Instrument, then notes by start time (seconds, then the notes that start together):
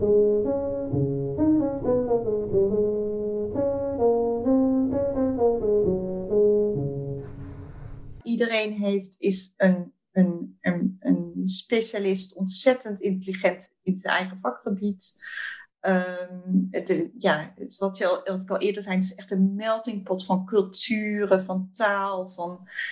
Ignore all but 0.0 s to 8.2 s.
tuba
0.00 G#3
0.44 C#4
0.92 C#3
1.37 D#4
1.59 C#4
1.85 B3
2.07 A#3
2.25 G#3
2.52 G3
2.70 G#3
3.54 C#4
3.98 A#3
4.44 C4
4.91 C#4
5.14 C4
5.37 A#3
5.60 G#3
5.85 F#3
6.29 G#3
6.74 C#3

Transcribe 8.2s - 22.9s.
Iedereen heeft, is een, een, een, een specialist, ontzettend intelligent in zijn eigen vakgebied. Um, het, ja, het, wat, je al, wat ik al eerder zei, is echt een meltingpot van culturen, van taal, van,